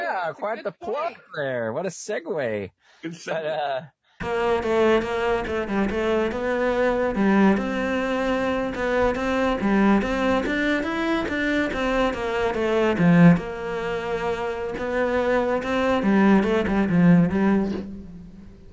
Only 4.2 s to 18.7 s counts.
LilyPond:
\new Staff \with { instrumentName = "cello" } { \time 4/4 \tempo 4 = 142 ais4 a4 ais4 a8 g8 | a4 b2 g4 | c'2~ c'8. b4 c'16~ | c'8. g4 c'4 d'4 e'16~ |
e'8. d'4 c'4 ais4 a16~ | a8. f4 ais2~ ais16~ | ais4 b2 c'4 | g4 a8 g8 f4 g4 | }